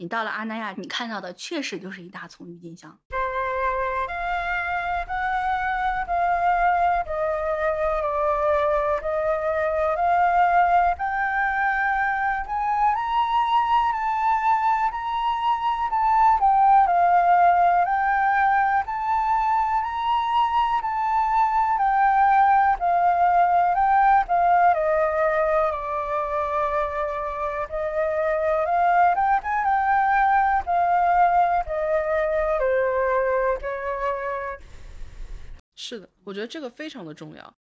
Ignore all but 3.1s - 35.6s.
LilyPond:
\new Staff \with { instrumentName = "flute" } { \time 4/4 \tempo 4 = 61 c''4 f''4 fis''4 f''4 | dis''4 d''4 dis''4 f''4 | g''4. gis''8 ais''4 a''4 | ais''4 a''8 g''8 f''4 g''4 |
a''4 ais''4 a''4 g''4 | f''4 g''8 f''8 dis''4 d''4~ | d''4 dis''4 f''8 g''16 gis''16 g''4 | f''4 dis''4 c''4 cis''4 | }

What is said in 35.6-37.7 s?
是的，我觉得这个非常的重要。